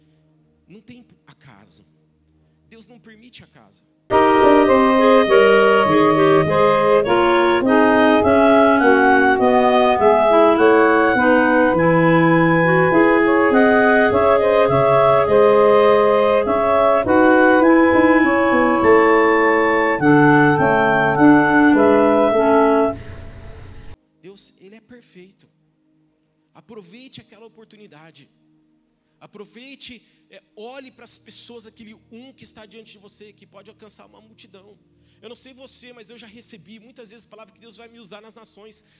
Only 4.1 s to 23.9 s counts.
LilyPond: <<
  \new Staff \with { instrumentName = "clarinet" } { \time 4/4 \tempo 4 = 102 dis''1~ | dis''4 cis''4 dis''4 e''4 | fis''4 dis''4 e''4 fis''4~ | fis''4 gis''2. |
fis''4 e''8 dis''8 e''4 dis''4~ | dis''4 e''4 fis''4 gis''4~ | gis''4 a''2 fis''4 | g''4 fis''4 e''2 | }
  \new Staff \with { instrumentName = "saxophone" } { \time 4/4 ais'4 c''4 cis''2 | c''4 ais'4 gis'2 | fis'2 gis'4 cis''4 | b'2.~ b'8 cis''8 |
dis''4 cis''8 c''8 cis''4 c''4~ | c''4 cis''4 b'2 | cis''2. a'4~ | a'2 b'4 a'4 | }
  \new Staff \with { instrumentName = "clarinet" } { \time 4/4 g'4. gis'8 ais'4 gis'8 g'8 | gis'4 f'4 dis'4 cis'4~ | cis'4 b4. e'4. | dis'4 e'4. fis'8 gis'4~ |
gis'1~ | gis'2 fis'4 e'4~ | e'2. d'4 | a4 d'2 cis'4 | }
  \new Staff \with { instrumentName = "tuba" } { \time 4/4 dis'8 d'8 c'4 g4 dis4 | gis4 ais4 c'4 cis'4 | ais4 b4 gis4 a4 | b4 e2 e'4 |
c'4 cis'4 cis4 gis4~ | gis4 cis'4 dis'4 e'8 dis'8 | cis'8 b8 a2 d4 | cis'4 d'4 gis4 a4 | }
>>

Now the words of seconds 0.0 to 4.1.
Não tem acaso. Deus não permite acaso.